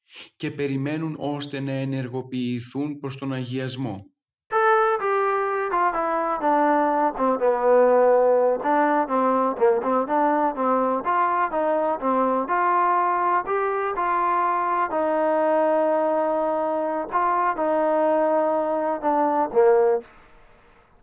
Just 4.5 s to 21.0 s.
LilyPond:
\new Staff \with { instrumentName = "trombone" } { \time 4/4 \tempo 4 = 124 a'4 g'4. f'8 e'4 | d'4. c'8 b2~ | b8 d'4 c'4 ais8 c'8 d'8~ | d'8 c'4 f'4 dis'4 c'8~ |
c'8 f'2 g'4 f'8~ | f'4. dis'2~ dis'8~ | dis'2 f'4 dis'4~ | dis'2 d'4 ais4 | }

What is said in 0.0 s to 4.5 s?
και περιμένουν ώστε να ενεργοποιηθούν προς τον αγιασμό.